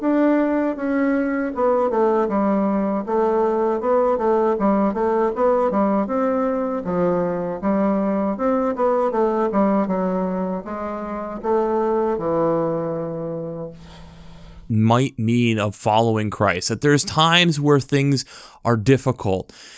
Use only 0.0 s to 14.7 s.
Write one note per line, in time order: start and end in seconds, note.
0.00 0.76 D4
0.76 1.52 C#4
1.55 1.90 B3
1.90 2.28 A3
2.28 3.04 G3
3.06 3.80 A3
3.80 4.17 B3
4.17 4.55 A3
4.59 4.93 G3
4.93 5.31 A3
5.35 5.71 B3
5.71 6.07 G3
6.07 6.83 C4
6.84 7.60 F3
7.61 8.37 G3
8.37 8.75 C4
8.75 9.11 B3
9.11 9.49 A3
9.52 9.87 G3
9.87 10.63 F#3
10.64 11.40 G#3
11.42 12.18 A3
12.18 13.70 E3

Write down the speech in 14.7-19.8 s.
might mean of following Christ. That there's times where things are difficult,